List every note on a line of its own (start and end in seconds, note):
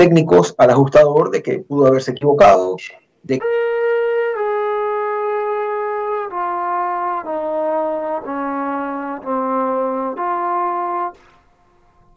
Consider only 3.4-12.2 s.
3.40 4.35 A#4
4.35 6.29 G#4
6.30 7.24 F4
7.24 8.21 D#4
8.25 9.22 C#4
9.22 10.17 C4
10.17 11.13 F4